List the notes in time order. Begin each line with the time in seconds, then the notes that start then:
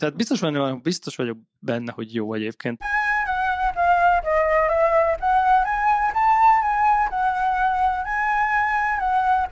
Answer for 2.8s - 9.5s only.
2.81 G#5
3.25 F#5
3.75 F5
4.23 D#5
4.68 E5
5.20 F#5
5.64 G#5
6.14 A5
6.61 G#5
7.09 F#5
8.04 G#5
8.99 F#5